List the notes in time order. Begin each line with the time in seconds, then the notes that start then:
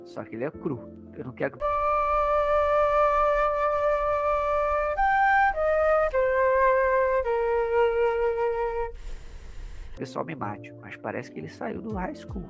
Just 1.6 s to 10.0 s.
1.60 D5
4.96 G5
5.53 D#5
6.12 C5
7.23 A#4